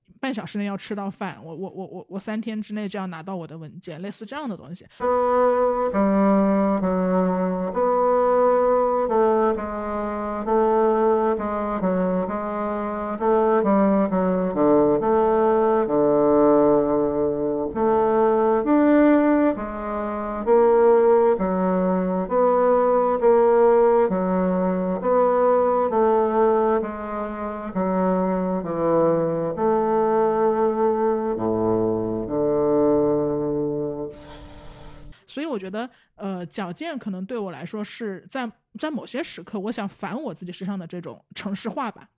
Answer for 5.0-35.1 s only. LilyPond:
\new Staff \with { instrumentName = "bassoon" } { \time 4/4 \tempo 4 = 66 b4 g4 fis4 b4~ | b8 a8 gis4 a4 gis8 fis8 | gis4 a8 g8 fis8 d8 a4 | d2 a4 d'4 |
gis4 ais4 fis4 b4 | ais4 fis4 b4 a4 | gis4 fis4 e4 a4~ | a4 a,4 d2 | }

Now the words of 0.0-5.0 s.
半小时内要吃到饭，我我我我我三天之内就要拿到我的文件，类似这样的东西。